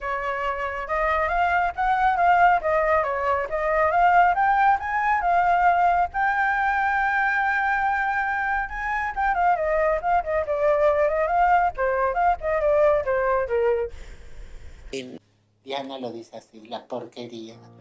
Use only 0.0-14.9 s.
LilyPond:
\new Staff \with { instrumentName = "flute" } { \time 4/4 \tempo 4 = 138 cis''2 dis''4 f''4 | fis''4 f''4 dis''4 cis''4 | dis''4 f''4 g''4 gis''4 | f''2 g''2~ |
g''1 | gis''4 g''8 f''8 dis''4 f''8 dis''8 | d''4. dis''8 f''4 c''4 | f''8 dis''8 d''4 c''4 ais'4 | }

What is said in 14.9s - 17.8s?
Diana lo dice así, la porquería.